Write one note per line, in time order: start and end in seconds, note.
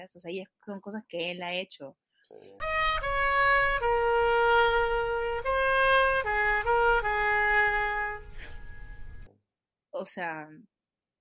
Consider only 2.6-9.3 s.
2.60 3.00 D#5
3.01 3.81 C#5
3.81 5.42 A#4
5.44 6.24 C5
6.24 6.64 G#4
6.64 7.02 A#4
7.02 8.23 G#4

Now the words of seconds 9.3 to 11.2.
O sea,